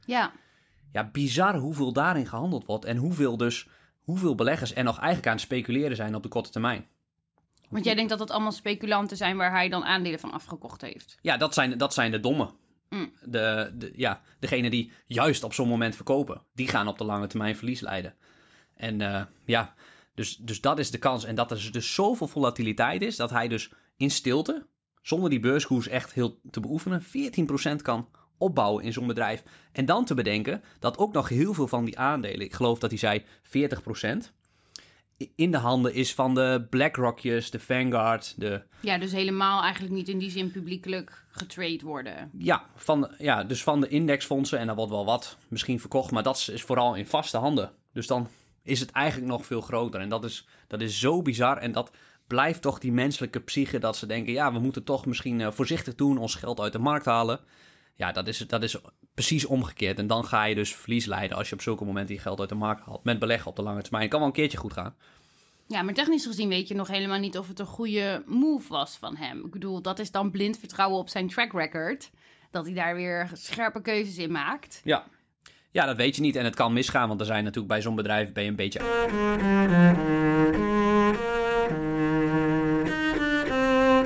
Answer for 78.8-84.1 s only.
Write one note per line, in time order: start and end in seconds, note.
78.80 79.09 A#3
79.10 79.39 G#3
79.41 79.69 G3
79.69 79.95 F3
79.95 80.53 D#3
80.56 81.14 G#3
81.14 81.70 A#3
81.70 82.86 D#3
82.87 83.16 D#4
83.17 83.46 D4
83.49 84.05 C4